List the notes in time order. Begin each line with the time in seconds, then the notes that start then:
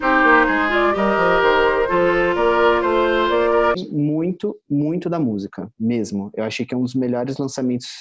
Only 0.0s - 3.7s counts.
0.00 C4 D#4 G4 C5
0.23 A#3
0.46 G#3 G#4
0.69 F4 D5
0.92 G3 G4 A#4 D#5
1.17 F3
1.41 D#3 C5
1.88 F3 F4 A4
2.35 A#3 A#4 D5
2.81 A3 C5
3.29 A#3 D5
3.50 A#4